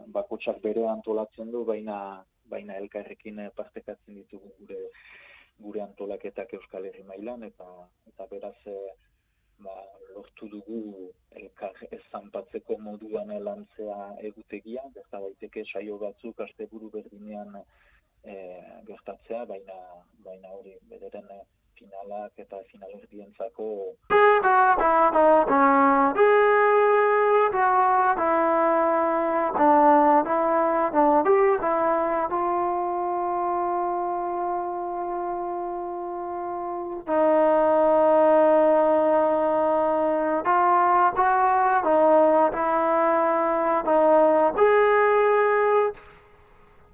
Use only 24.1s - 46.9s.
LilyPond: \new Staff \with { instrumentName = "trombone" } { \time 4/4 \tempo 4 = 88 gis'8 fis'8 e'8 dis'8 cis'4 gis'4~ | gis'4 fis'4 e'2 | d'4 e'4 d'8 g'8 e'4 | f'1~ |
f'2. dis'4~ | dis'1 | f'4 fis'4 dis'4 e'4~ | e'4 dis'4 gis'2 | }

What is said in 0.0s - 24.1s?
bakotsak bere antolatzen du, baina baina elkarrekin partekatzen ditugu gure gure antolaketak Euskal Herri mailan eta eta beraz e, ba, lortu dugu elkar ez zanpatzeko moduan lantzea egutegia, gerta daiteke saio batzuk asteburu berdinean e, gertatzea, baina baina hori bederen finalak eta finalerdientzako